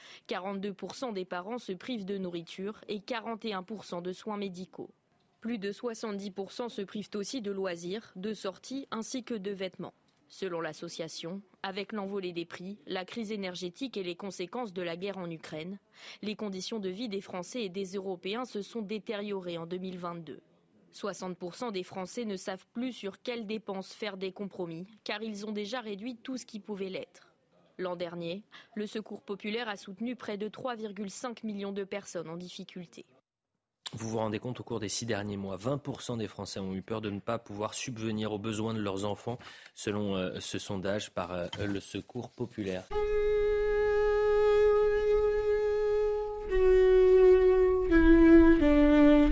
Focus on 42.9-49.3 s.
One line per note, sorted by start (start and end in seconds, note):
42.91 46.48 G#4
46.49 47.90 F#4
47.90 48.60 E4
48.60 49.31 D4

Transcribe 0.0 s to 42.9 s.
42% des parents se privent de nourriture et 41% de soins médicaux. Plus de 70% se privent aussi de loisirs, de sorties ainsi que de vêtements. Selon l'association, avec l'envolée des prix, la crise énergétique et les conséquences de la guerre en Ukraine, les conditions de vie des Français et des Européens se sont détériorées en 2022. 60% des Français ne savent plus sur quelles dépenses faire des compromis, car ils ont déjà réduit tout ce qui pouvait l'être. L'an dernier, le Secours populaire a soutenu près de 3,5 millions de personnes en difficulté. Vous vous rendez compte, au cours des six derniers mois, 20% des Français ont eu peur de ne pas pouvoir subvenir aux besoins de leurs enfants, selon euh, ce sondage par euh, le Secours populaire.